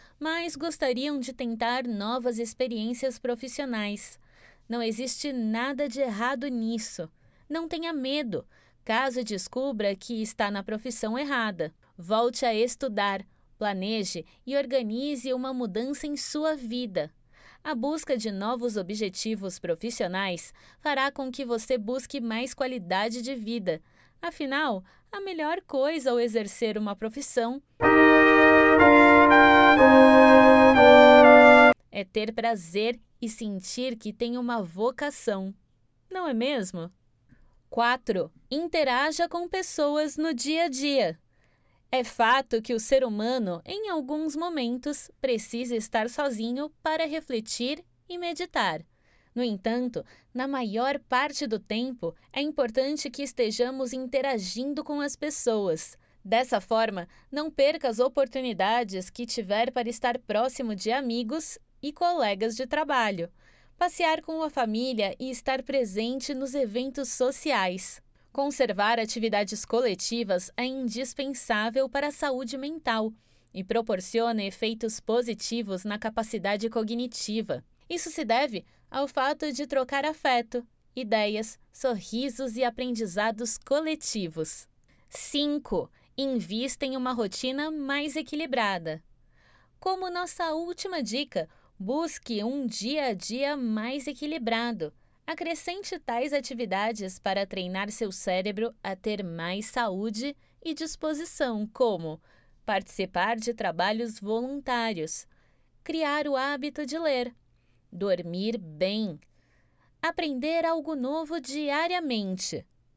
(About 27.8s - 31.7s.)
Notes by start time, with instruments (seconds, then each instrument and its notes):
27.80 tuba D#4, trombone G4, horn A#4, trumpet D#5
28.78 tuba D4, trombone F4, trumpet F5
29.30 trumpet G5
29.76 tuba C4, trombone D#4, horn C5, trumpet G#5
30.74 tuba B3, trombone D4, horn D5, trumpet G5
31.23 trumpet F5